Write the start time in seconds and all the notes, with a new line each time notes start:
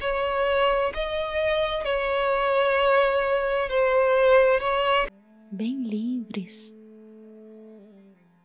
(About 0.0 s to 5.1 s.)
0.00 C#5
0.94 D#5
1.84 C#5
3.69 C5
4.60 C#5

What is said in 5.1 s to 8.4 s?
bem livres